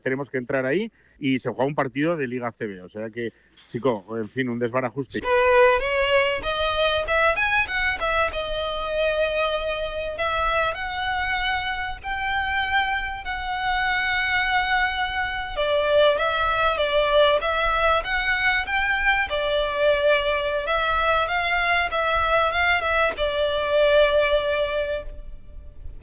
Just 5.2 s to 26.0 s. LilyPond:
\new Staff \with { instrumentName = "violin" } { \time 4/4 \tempo 4 = 97 b'4 cis''4 dis''4 e''8 gis''8 | fis''8 e''8 dis''2. | e''4 fis''2 g''4~ | g''4 fis''2.~ |
fis''8. d''4 e''4 d''4 e''16~ | e''8. fis''4 g''4 d''4~ d''16~ | d''4 e''4 f''4 e''4 | f''8 e''8 d''2. | }